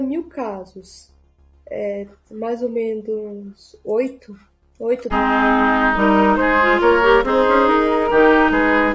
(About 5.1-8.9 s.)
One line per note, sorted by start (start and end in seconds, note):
5.10 5.95 G#3
5.10 5.95 C4
5.10 6.39 D#4
5.10 5.95 G#4
5.95 6.36 G3
5.95 6.59 D#4
5.95 6.36 A#4
6.36 6.79 G#3
6.36 6.81 G#4
6.36 6.79 C5
6.61 7.02 F4
6.81 7.23 A#3
6.81 7.24 A#4
6.81 7.24 C#5
7.02 7.24 G4
7.23 7.45 C4
7.23 8.10 D#4
7.23 8.10 G#4
7.23 7.68 C5
7.47 7.67 C#4
7.67 8.10 D#4
7.67 8.51 A#4
8.10 8.51 D#3
8.10 8.94 D#4
8.10 8.51 G4
8.51 8.93 G#3
8.51 8.94 G#4
8.51 8.94 B4